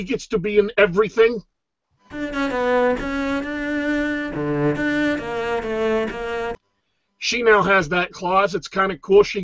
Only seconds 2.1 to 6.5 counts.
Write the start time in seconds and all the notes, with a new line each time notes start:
2.11 D4
2.33 C#4
2.51 B3
3.00 C#4
3.43 D4
4.34 D3
4.76 D4
5.18 A#3
5.62 A3
6.10 A#3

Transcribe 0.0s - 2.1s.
gets to be in everything.